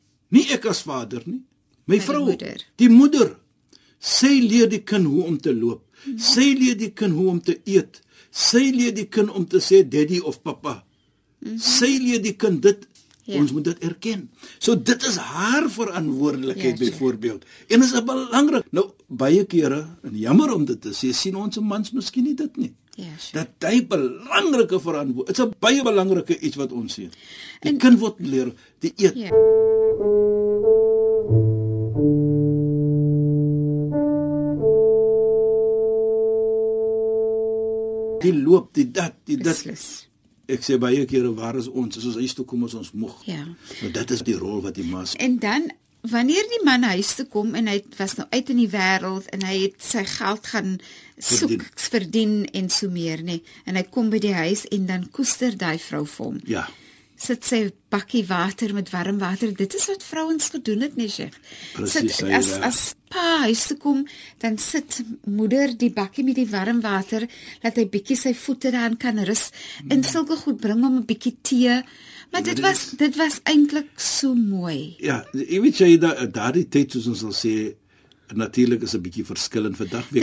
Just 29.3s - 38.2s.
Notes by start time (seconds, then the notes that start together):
29.30 A3
29.98 G#3
30.62 A3
31.28 A2
31.95 D3
33.91 D4
34.59 A3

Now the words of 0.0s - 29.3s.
Nie ek as vader nie. My die vrou, moeder. die moeder. Sy leer die kind hoe om te loop. Sy leer die kind hoe om te eet. Sy leer die kind om te sê daddy of papa. Sy leer die kind dit Ja. Ons moet dit erken. So dit is haar verantwoordelikheid Ja, byvoorbeeld. En is belangrik. Nou baie kere en jammer om dit te sê, sien ons mans miskien nie dit nie. Ja, sure. Dat hy belangrike verantwoord. Dit's 'n baie belangrike iets wat ons sien. Die En- kind word leer, die eet, Ja.